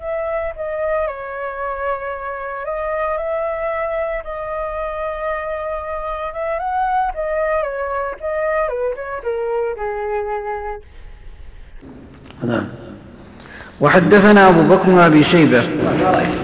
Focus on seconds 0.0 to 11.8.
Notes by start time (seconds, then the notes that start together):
0.00 E5
0.55 D#5
1.07 C#5
2.65 D#5
3.17 E5
4.23 D#5
6.33 E5
6.59 F#5
7.14 D#5
7.62 C#5
8.20 D#5
8.68 B4
8.95 C#5
9.23 A#4
9.76 G#4